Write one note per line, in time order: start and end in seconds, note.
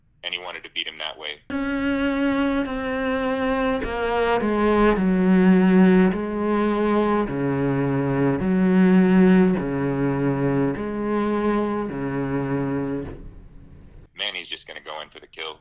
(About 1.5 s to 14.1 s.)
1.50 2.65 C#4
2.65 3.81 C4
3.83 4.41 A#3
4.41 4.96 G#3
4.96 6.12 F#3
6.12 7.27 G#3
7.27 8.39 C#3
8.39 9.55 F#3
9.59 10.74 C#3
10.76 11.89 G#3
11.89 13.04 C#3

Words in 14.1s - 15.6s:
Manny's just going to go in for the kill.